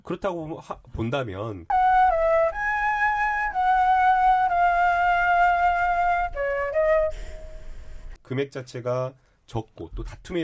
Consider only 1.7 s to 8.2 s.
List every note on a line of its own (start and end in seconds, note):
1.70 2.10 F#5
2.10 2.50 E5
2.51 3.52 G#5
3.52 4.48 F#5
4.48 6.30 F5
6.35 6.72 C#5
6.72 7.13 D#5